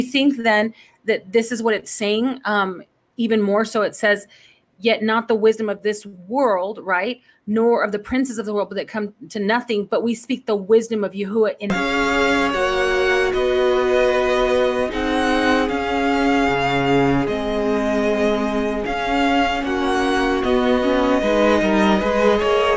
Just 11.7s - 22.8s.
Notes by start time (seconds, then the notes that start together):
11.70 C#4 G#4 C#5 F5
12.53 A#3 F#4 F#5
13.33 B3 B4 D#5
14.88 C4 D#4 G#4 F#5
15.68 C#4 F5
16.48 C#3
17.26 G#3 C4 D#5
18.85 C#4 F5
19.63 A#3 F#4 F#5
20.43 B3 D#5
20.82 C#4
21.21 G#3 D#4 B4
21.61 G3 A#4
21.99 G#3 G#4 B4
22.39 A#3 C#5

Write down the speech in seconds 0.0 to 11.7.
think then that this is what it's saying? Um, even more so, it says, yet not the wisdom of this world, right? Nor of the princes of the world, but that come to nothing. But we speak the wisdom of Yahuwah in